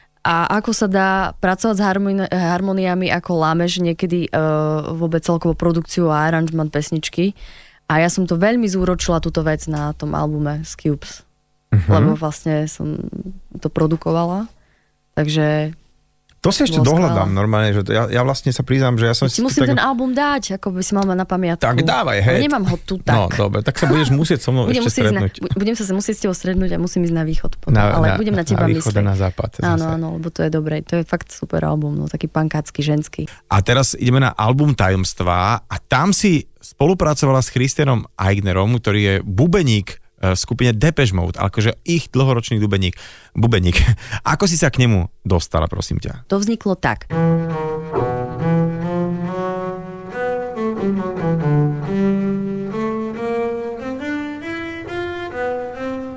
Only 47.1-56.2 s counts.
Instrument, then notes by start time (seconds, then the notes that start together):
double bass
47.10 E3
47.51 D#3
47.98 B2
48.40 E3
48.83 F3
49.25 F#3
50.12 B3
50.55 A3
50.78 G3
50.97 F#3
51.20 E3
51.41 D3
51.85 G3
52.72 A3
53.15 A#3
53.79 C4
53.99 D4
54.41 E4
54.88 F4
55.31 B3
55.74 C4